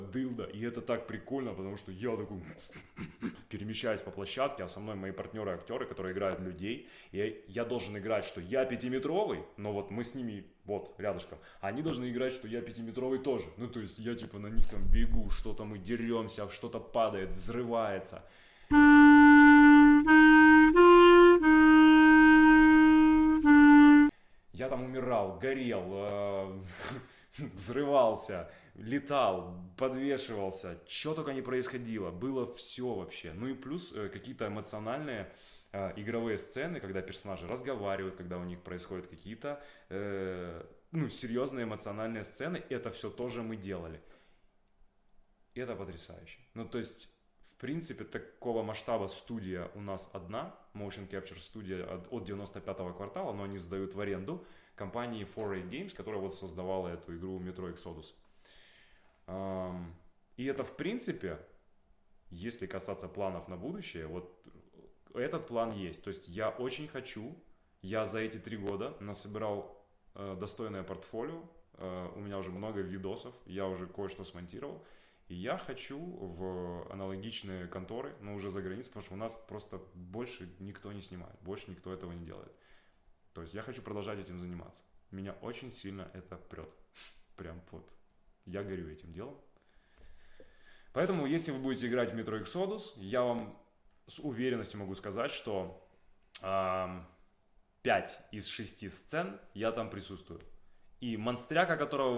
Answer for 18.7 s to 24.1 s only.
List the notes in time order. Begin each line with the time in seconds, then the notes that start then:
18.71 D4
20.04 D#4
20.72 F4
21.39 D#4
23.42 D4